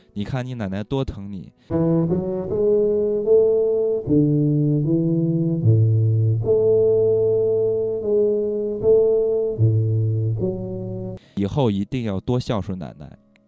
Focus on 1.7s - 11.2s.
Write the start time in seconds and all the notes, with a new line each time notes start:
1.70 E3
2.09 F#3
2.49 G#3
3.24 A3
4.06 D3
4.84 E3
5.63 A2
6.44 A3
8.02 G#3
8.81 A3
9.57 A2
10.39 F#3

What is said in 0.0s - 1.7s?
你看你奶奶多疼你，